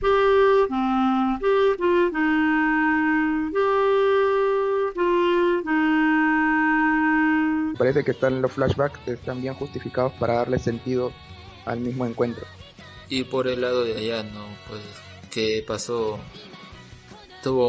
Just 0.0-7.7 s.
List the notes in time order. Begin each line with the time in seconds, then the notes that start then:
0.02 G4
0.68 C4
1.40 G4
1.78 F4
2.11 D#4
3.52 G4
4.95 F4
5.63 D#4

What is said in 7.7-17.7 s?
parece que están los flashbacks están bien justificados para darle sentido al mismo encuentro. Y por el lado de allá, ¿no? Pues que pasó tuvo